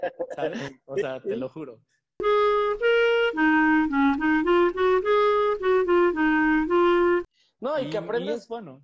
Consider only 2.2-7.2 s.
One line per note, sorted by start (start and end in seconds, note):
2.20 2.76 G#4
2.80 3.33 A#4
3.33 3.88 D#4
3.88 4.16 C#4
4.17 4.43 D#4
4.43 4.71 F4
4.74 5.01 F#4
5.02 5.57 G#4
5.59 5.85 F#4
5.85 6.12 F4
6.12 6.66 D#4
6.66 7.22 F4